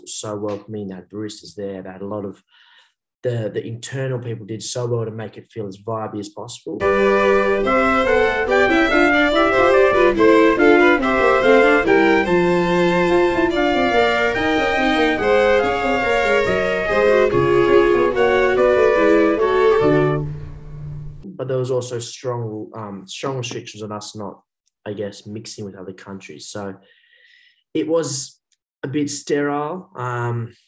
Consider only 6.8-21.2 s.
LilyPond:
<<
  \new Staff \with { instrumentName = "trumpet" } { \time 4/4 \tempo 4 = 143 d''2 e''4 fis''4 | g''4 f''4 e''4 d''4 | c''4 f''4 e''4 f''4 | g''4 a''2. |
f''2 g''2 | fis''4 f''2 dis''4~ | dis''4 cis''2 fis''4 | d''2 cis''4 d''4 | }
  \new Staff \with { instrumentName = "violin" } { \time 4/4 b'2 c''2 | d''8 e''4 d''4 c''4 b'8 | c''4 a'8 b'8 c''2 | ais'4 c''2. |
d''2 dis''2 | c''4 cis''2. | c''4 gis'2 cis''4 | b'2 a'2 | }
  \new Staff \with { instrumentName = "viola" } { \time 4/4 g'2. a'4 | g'8 e'8 f'8 d'8 g'4. f'8 | e'4 f'4 g'4 c'8 d'8 | e'4 f'2.~ |
f'4 ais'2 dis'4 | gis'2 ais'2 | gis'8 fis'8 f'2 fis'4~ | fis'4 e'4 fis'8. g'16 fis'4 | }
  \new Staff \with { instrumentName = "tuba" } { \time 4/4 g2 c'4 b8 a8 | b8 cis'8 d'4 e'8 f'8 g'8 g8 | a4 d'4 c'8 ais8 a4 | g4 f2 f'8 e'8 |
d'8 c'8 ais4 dis'8 cis'8 c'8 ais8 | gis4 cis'8 c'8 ais8 gis8 fis4 | gis4 cis4 cis'8 b8 ais4 | b8 a8 gis4 a4 d4 | }
>>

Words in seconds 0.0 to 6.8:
It was so welcoming. They had baristas there. They had a lot of the the internal people did so well to make it feel as vibey as possible.